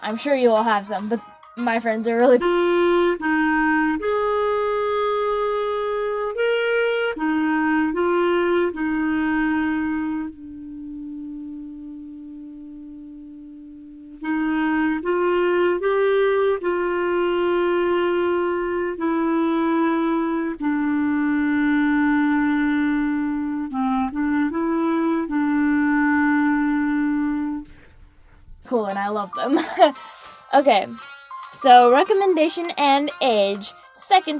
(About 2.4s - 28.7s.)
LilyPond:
\new Staff \with { instrumentName = "clarinet" } { \time 4/4 \tempo 4 = 76 f'4 dis'4 gis'2~ | gis'4 ais'4 dis'4 f'4 | dis'2 d'2~ | d'2. dis'4 |
f'4 g'4 f'2~ | f'4 e'2 d'4~ | d'2. c'8 d'8 | e'4 d'2. | }